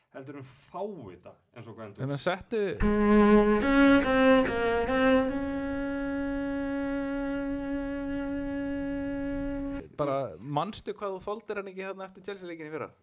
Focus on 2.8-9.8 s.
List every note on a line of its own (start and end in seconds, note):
2.81 3.62 G#3
3.62 4.03 C#4
4.04 4.45 C4
4.47 4.87 A#3
4.87 5.29 C4
5.29 9.80 C#4